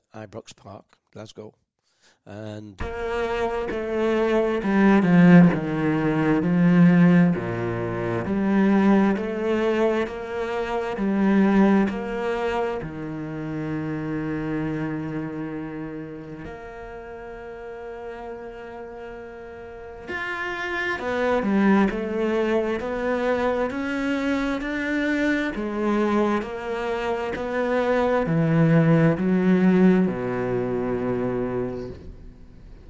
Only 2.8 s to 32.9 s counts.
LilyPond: \new Staff \with { instrumentName = "cello" } { \time 4/4 \tempo 4 = 66 ais4 a4 g8 f8 dis4 | f4 ais,4 g4 a4 | ais4 g4 ais4 dis4~ | dis2. ais4~ |
ais2. f'4 | b8 g8 a4 b4 cis'4 | d'4 gis4 ais4 b4 | e4 fis4 b,2 | }